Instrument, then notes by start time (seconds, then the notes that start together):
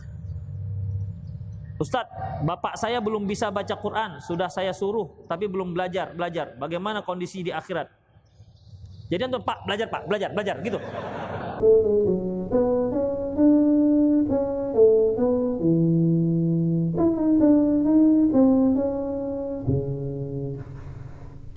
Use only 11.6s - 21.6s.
tuba
11.60 A3
11.82 G#3
12.05 F#3
12.51 B3
12.91 C#4
13.36 D4
14.29 C#4
14.74 A3
15.17 B3
15.59 E3
16.97 E4
17.16 D#4
17.40 D4
17.84 D#4
18.32 C4
18.75 C#4
19.67 C#3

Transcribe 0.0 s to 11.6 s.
Ustadz, bapak saya belum bisa baca Quran, sudah saya suruh, tapi belum belajar, belajar. Bagaimana kondisi di akhirat? Jadi antum pak belajar pak, belajar, belajar, gitu.